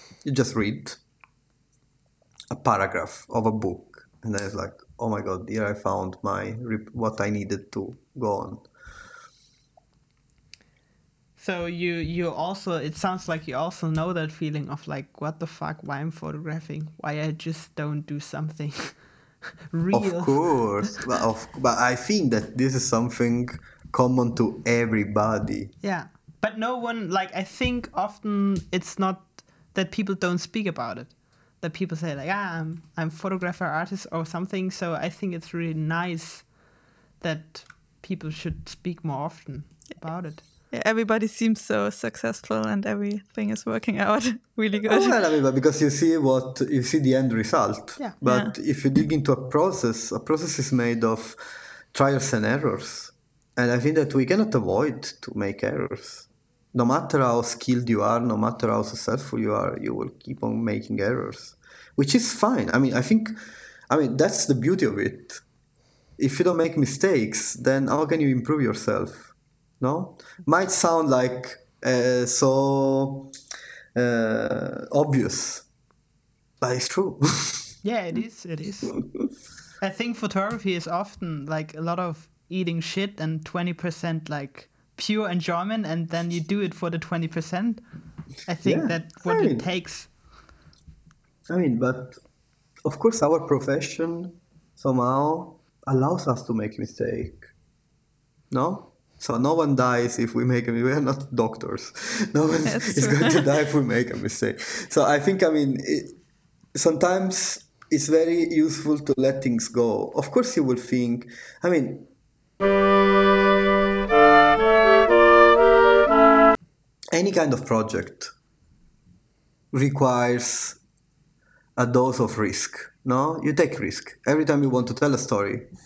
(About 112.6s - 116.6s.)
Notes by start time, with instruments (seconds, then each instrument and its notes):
112.60 bassoon G3, clarinet G4, oboe B4, flute D5
114.08 bassoon D3, clarinet A4, oboe D5, flute F5
114.56 bassoon A3, oboe C#5
114.62 flute E5
114.83 clarinet G4
115.06 bassoon A#3, clarinet F4, flute D5, oboe D5
115.55 clarinet G4, oboe A#4, flute E5
115.83 flute D5
116.06 bassoon A3, clarinet C#4, oboe E4, flute E5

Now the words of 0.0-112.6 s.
you just read a paragraph of a book, and then it's like, oh my god, here I found my what I needed to go on. So you you also it sounds like you also know that feeling of like what the fuck why I'm photographing why I just don't do something real. Of course, but, of, but I think that this is something common to everybody. Yeah, but no one like I think often it's not that people don't speak about it that people say like ah I'm I'm photographer artist or something. So I think it's really nice that people should speak more often about it. Yeah, everybody seems so successful and everything is working out really oh, good. Oh, well, I mean, because you see what you see the end result. Yeah. But Yeah. if you dig into a process, a process is made of trials and errors, and I think that we cannot avoid to make errors. No matter how skilled you are, no matter how successful you are, you will keep on making errors, which is fine. I mean, I think, I mean, that's the beauty of it. If you don't make mistakes, then how can you improve yourself? No, might sound like uh, so uh, obvious, but it's true. Yeah, it is. It is. I think photography is often like a lot of eating shit and twenty percent like pure enjoyment, and then you do it for the twenty percent. I think Yeah, that's what I mean- it takes. I mean, but of course, our profession somehow allows us to make mistake. No, so no one dies if we make a mistake. We are not doctors. No one That's is true. going to die if we make a mistake. So I think, I mean, it, sometimes it's very useful to let things go. Of course, you will think. I mean,